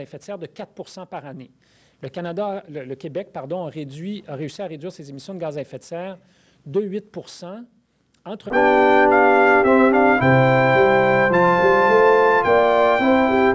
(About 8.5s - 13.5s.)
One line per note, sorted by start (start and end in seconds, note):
8.50 9.62 B3
8.50 9.65 D4
8.50 10.20 G4
8.50 9.08 G5
9.10 9.64 F5
9.63 10.19 C4
9.63 9.90 C4
9.63 9.92 E5
9.90 10.16 D4
9.90 10.20 F5
10.16 10.74 C3
10.16 11.29 E4
10.16 12.45 C5
10.16 11.32 G5
10.74 11.29 G3
11.29 11.57 F3
11.29 12.99 F4
11.29 12.43 A5
11.61 11.88 G3
11.88 12.44 A3
12.43 12.98 A#3
12.43 13.02 D5
12.43 13.55 G5
12.98 13.55 C4
12.98 13.55 E4
12.98 13.29 C5
13.29 13.55 G4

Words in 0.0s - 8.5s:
effet de serre de 4% par année. Le Canada, le, Québec, pardon, a, réduit, a réussi à réduire ses émissions de gaz à effet de serre de 8 entre